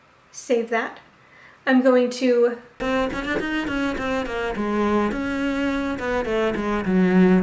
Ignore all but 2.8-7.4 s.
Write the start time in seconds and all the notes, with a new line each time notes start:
2.80 C4
3.13 C#4
3.24 D4
3.39 D#4
3.67 C#4
3.97 C4
4.26 A#3
4.56 G#3
5.11 C#4
5.99 B3
6.25 A3
6.55 G#3
6.85 F#3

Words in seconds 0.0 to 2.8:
save that. I'm going to